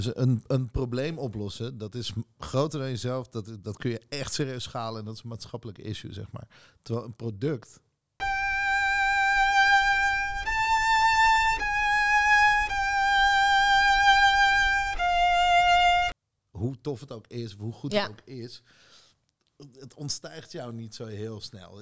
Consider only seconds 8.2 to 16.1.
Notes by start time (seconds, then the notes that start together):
8.20 G5
10.45 A5
11.59 G#5
12.69 G5
14.98 F5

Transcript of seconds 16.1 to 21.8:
hoe tof het ook is, of hoe goed Ja. het ook is, het ontstijgt jou niet zo heel snel.